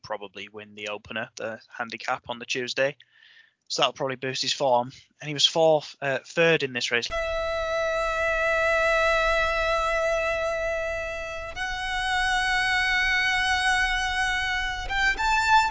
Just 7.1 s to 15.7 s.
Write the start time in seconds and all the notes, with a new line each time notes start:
7.10 E5
11.54 F#5
14.89 G5
15.17 A5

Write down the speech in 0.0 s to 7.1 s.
probably win the opener, the handicap on the Tuesday. So that'll probably boost his form. And he was fourth, uh, third in this race